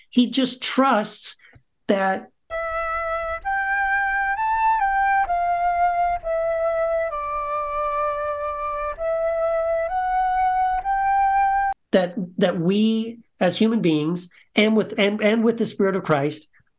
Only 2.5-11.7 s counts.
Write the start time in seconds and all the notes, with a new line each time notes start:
2.50 E5
3.44 G5
4.35 A5
4.80 G5
5.27 F5
6.23 E5
7.10 D5
8.97 E5
9.88 F#5
10.83 G5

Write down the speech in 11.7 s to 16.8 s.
that that we as human beings and with and and with the spirit of christ